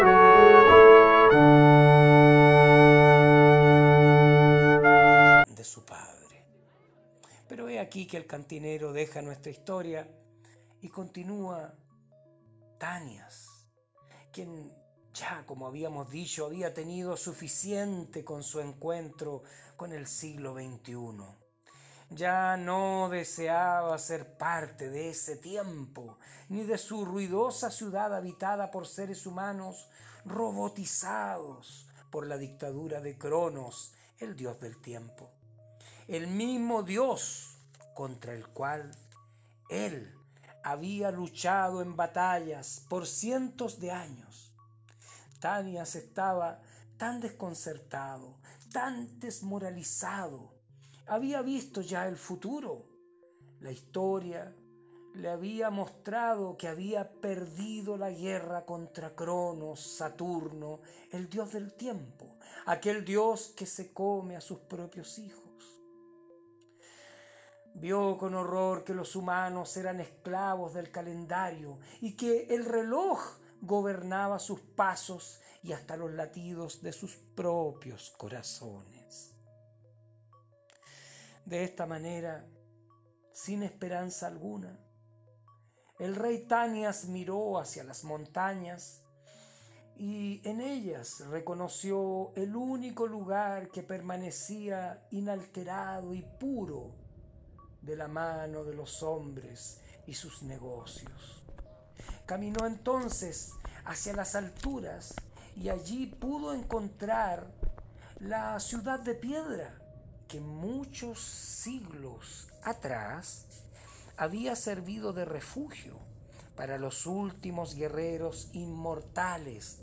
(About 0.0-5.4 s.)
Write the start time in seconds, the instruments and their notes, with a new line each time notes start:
0.00 tuba F#3, trombone F#4, horn A4, trumpet C#5
0.34 tuba G#3
0.67 tuba A3, trombone E4
1.30 tuba D3, trombone D4, trumpet F#5
4.83 trumpet F5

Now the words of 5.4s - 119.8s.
de su padre. Pero he aquí que el cantinero deja nuestra historia y continúa Tanias, quien ya, como habíamos dicho, había tenido suficiente con su encuentro con el siglo XXI. Ya no deseaba ser parte de ese tiempo, ni de su ruidosa ciudad habitada por seres humanos robotizados por la dictadura de Cronos, el dios del tiempo. El mismo dios contra el cual él había luchado en batallas por cientos de años Tanias estaba tan desconcertado, tan desmoralizado. Había visto ya el futuro. La historia le había mostrado que había perdido la guerra contra Cronos, Saturno, el dios del tiempo, aquel dios que se come a sus propios hijos. Vio con horror que los humanos eran esclavos del calendario y que el reloj gobernaba sus pasos y hasta los latidos de sus propios corazones. De esta manera, sin esperanza alguna, el rey Tanias miró hacia las montañas y en ellas reconoció el único lugar que permanecía inalterado y puro de la mano de los hombres y sus negocios. Caminó entonces hacia las alturas y allí pudo encontrar la ciudad de piedra que muchos siglos atrás había servido de refugio para los últimos guerreros inmortales